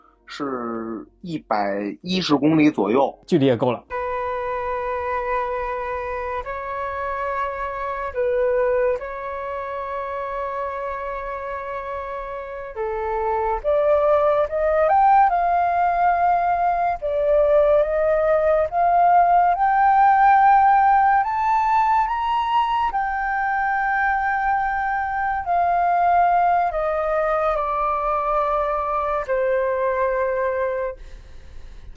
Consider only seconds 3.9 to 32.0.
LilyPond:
\new Staff \with { instrumentName = "flute" } { \time 4/4 \tempo 4 = 71 b'2. cis''4~ | cis''4 b'4 cis''2~ | cis''2~ cis''8 a'4 d''8~ | d''8 dis''8 g''8 f''2 d''8~ |
d''8 dis''4 f''4 g''4.~ | g''8 a''4 ais''4 g''4.~ | g''4. f''4. dis''4 | d''2 c''2 | }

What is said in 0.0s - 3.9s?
是一百一十公里左右，距离也够了。